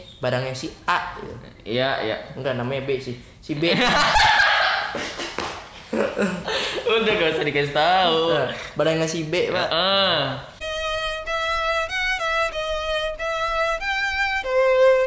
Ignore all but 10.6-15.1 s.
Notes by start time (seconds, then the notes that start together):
10.61 D#5
11.26 E5
11.89 F#5
12.19 E5
12.51 D#5
13.19 E5
13.79 G5
14.43 C5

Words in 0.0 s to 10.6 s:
barangnya si A gitu. Iya, iya. enggak namanya B sih si B Udah gak usah dikasih tahu. Nah, barangnya si B pak Heeh.